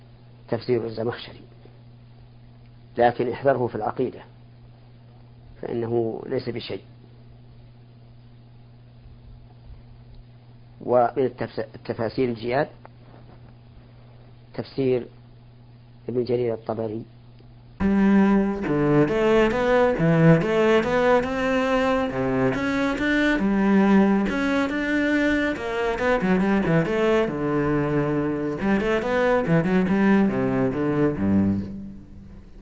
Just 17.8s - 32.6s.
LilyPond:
\new Staff \with { instrumentName = "cello" } { \time 4/4 \tempo 4 = 139 g2 d4 a4 | b4 e4 a4 b4 | c'2 c4 cis'4 | d'4 g2 cis'4 |
d'2 ais4 b8 fis8 | g8 e8 a4 d2~ | d4 g8 a8 b4 e8 fis8 | g4 c4 d4 g,4 | }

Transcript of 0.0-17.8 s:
تفسير الزمخشري لكن احذره في العقيدة. فإنه ليس بشيء. ومن التفاسير الجياد تفسير ابن جرير الطبري